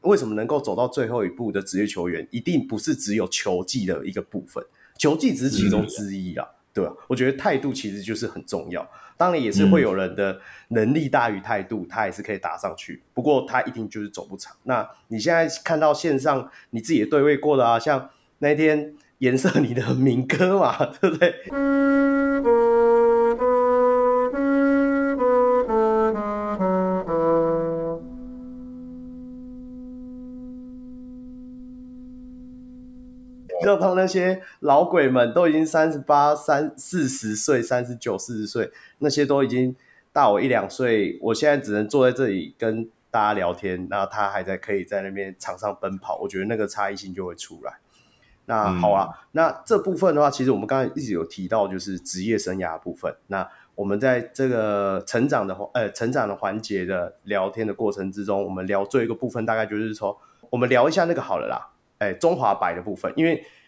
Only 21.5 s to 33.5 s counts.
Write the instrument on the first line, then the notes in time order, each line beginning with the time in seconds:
bassoon
21.50 C#4
22.43 A#3
23.38 B3
24.31 C#4
25.16 B3
25.67 A3
26.12 G#3
26.57 F#3
27.06 E3
27.97 B3